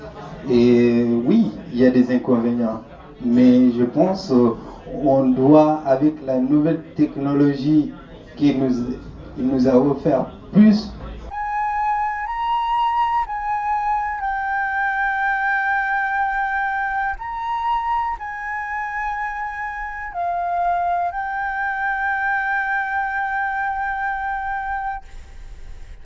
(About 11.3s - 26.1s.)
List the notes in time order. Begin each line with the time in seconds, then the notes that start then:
11.30 G#5
12.26 A#5
13.26 G#5
14.20 G5
17.18 A#5
18.19 G#5
20.13 F5
21.11 G5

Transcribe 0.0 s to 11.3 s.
Et oui, il y a des inconvénients. Mais je pense qu'on doit, avec la nouvelle technologie qui nous, nous a offert plus